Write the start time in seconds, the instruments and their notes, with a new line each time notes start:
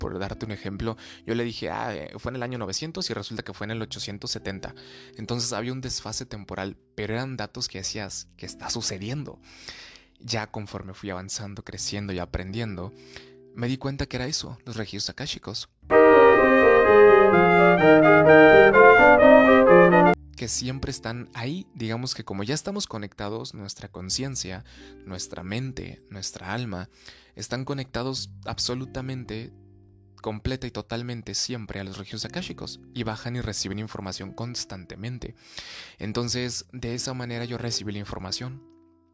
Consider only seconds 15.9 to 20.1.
15.90 tuba D#4, trombone G4, horn A#4, trumpet D#5
16.11 tuba C#4
16.37 tuba C4, horn C5
16.61 tuba A#3
16.83 tuba G#3, trombone G#4
17.08 tuba G3
17.31 tuba F3, trumpet F5
17.57 horn D5
17.77 tuba D#3, trombone A#4, horn D#5, trumpet G5
18.02 trombone G#4, trumpet F5
18.24 tuba D#4, trombone A#4, trumpet G5
18.51 tuba G3
18.72 tuba A3, trombone F4, horn C5, trumpet F5
18.97 tuba B3, trombone D4, horn D5
19.18 tuba C4, trombone D#4, trumpet D#5
19.45 trombone G4, horn C5
19.66 tuba F3, trombone G#4, trumpet D5
19.90 trombone D4, horn B4, trumpet D#5
20.05 horn A4, trumpet F5